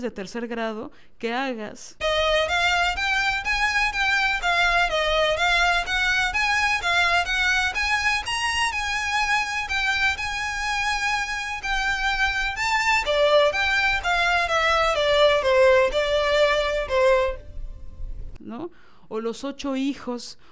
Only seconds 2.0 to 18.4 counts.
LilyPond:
\new Staff \with { instrumentName = "violin" } { \time 4/4 \tempo 4 = 125 dis''4 f''4 g''4 gis''4 | g''4 f''4 dis''4 f''4 | fis''4 gis''4 f''4 fis''4 | gis''4 ais''4 gis''2 |
g''4 gis''2. | g''2 a''4 d''4 | g''4 f''4 e''4 d''4 | c''4 d''2 c''4 | }